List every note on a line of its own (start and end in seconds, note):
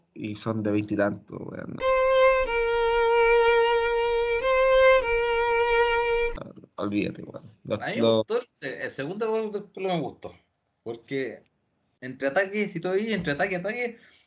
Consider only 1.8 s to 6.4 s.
1.80 2.45 C5
2.46 4.41 A#4
4.41 5.01 C5
5.01 6.31 A#4